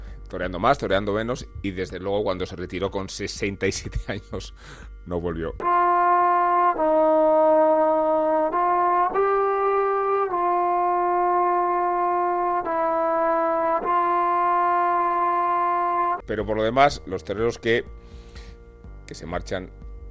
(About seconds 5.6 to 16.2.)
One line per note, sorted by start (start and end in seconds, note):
5.60 6.76 F4
6.76 8.51 D#4
8.51 9.10 F4
9.13 10.30 G4
10.30 12.64 F4
12.64 13.82 E4
13.82 16.18 F4